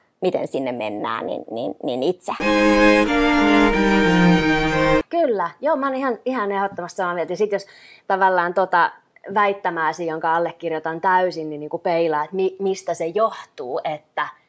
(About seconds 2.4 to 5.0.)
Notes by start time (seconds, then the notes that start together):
2.40 G#3 D#4 C5 G#5
3.04 A#3 D4 A#4 F5
3.40 G#3
3.71 G3 D#4 G5
4.05 F3
4.39 D#3
4.70 C5